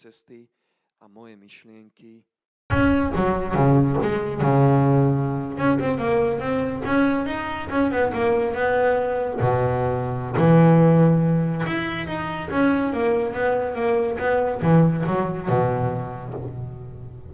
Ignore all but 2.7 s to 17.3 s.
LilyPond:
\new Staff \with { instrumentName = "double bass" } { \time 4/4 \tempo 4 = 141 cis'4 fis4 cis4 gis4 | cis2~ cis8. cis'8 c'8 ais16~ | ais8. c'4 cis'4 dis'4 cis'16~ | cis'16 b8 ais4 b2 b,16~ |
b,2 e2~ | e4 e'4 dis'4 cis'4 | ais4 b4 ais4 b4 | e4 fis4 b,2 | }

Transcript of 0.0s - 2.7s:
cesty a moje myšlienky